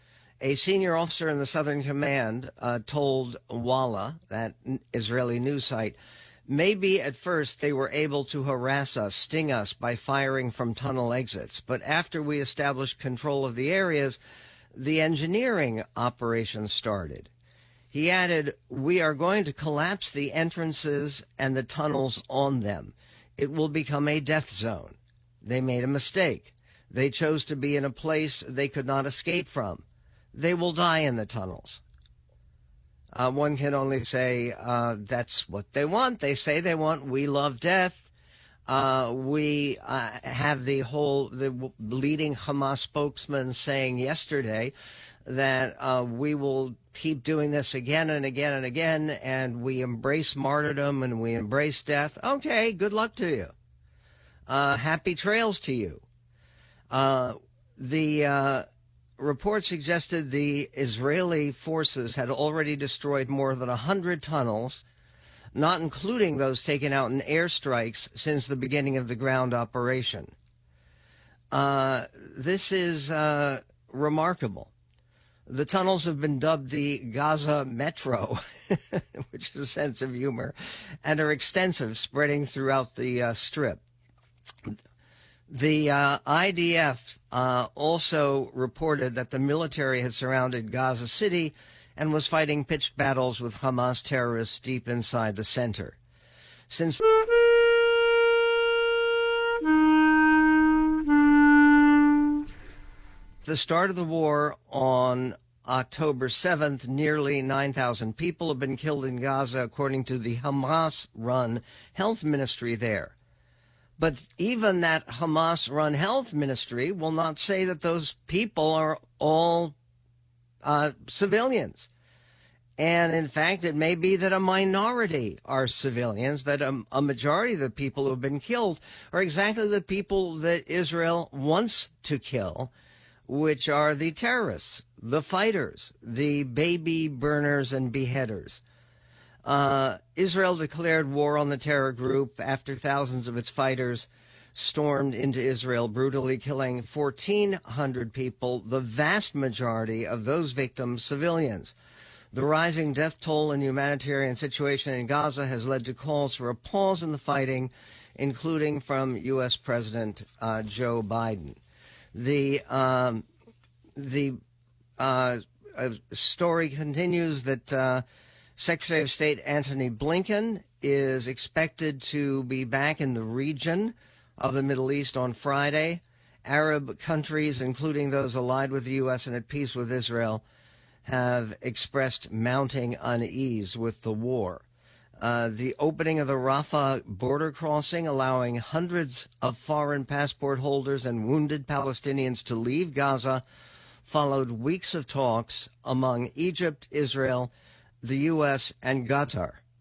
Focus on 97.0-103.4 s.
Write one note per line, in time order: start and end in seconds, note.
97.00 97.23 A4
97.27 99.61 A#4
99.61 101.02 D#4
101.04 102.44 D4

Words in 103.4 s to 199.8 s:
the start of the war on October 7th, nearly 9,000 people have been killed in Gaza, according to the Hamas run health ministry there. But even that Hamas run health ministry will not say that those people are all uh, civilians. And in fact, it may be that a minority are civilians, that a, a, majority of the people who have been killed are exactly the people that Israel wants to kill, which are the terrorists, the fighters, the baby burners and beheaders. Uh, Israel declared war on the terror group after thousands of its fighters stormed into Israel, brutally killing 1,400 people, the vast majority of those victims civilians. The rising death toll and humanitarian situation in Gaza has led to calls for a pause in the fighting, including from U.S. President uh, Joe Biden. The um, the uh, story continues that uh, Secretary of State Antony Blinken is expected to be back in the region of the Middle East on Friday. Arab countries, including those allied with the U.S. and at peace with Israel, have expressed mounting unease with the war. Uh, the opening of the Rafah border crossing, allowing hundreds of foreign passport holders and wounded Palestinians to leave Gaza, followed weeks of talks among Egypt, Israel, the U.S., and Qatar